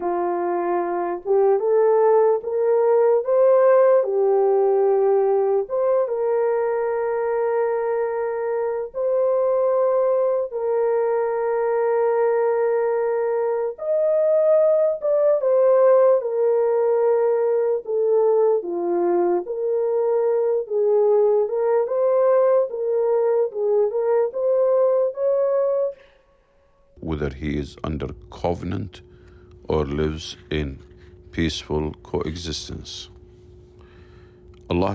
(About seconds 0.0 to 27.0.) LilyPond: \new Staff \with { instrumentName = "horn" } { \time 4/4 \tempo 4 = 74 f'4. g'8 a'4 ais'4 | c''4 g'2 c''8 ais'8~ | ais'2. c''4~ | c''4 ais'2.~ |
ais'4 dis''4. d''8 c''4 | ais'2 a'4 f'4 | ais'4. gis'4 ais'8 c''4 | ais'4 gis'8 ais'8 c''4 cis''4 | }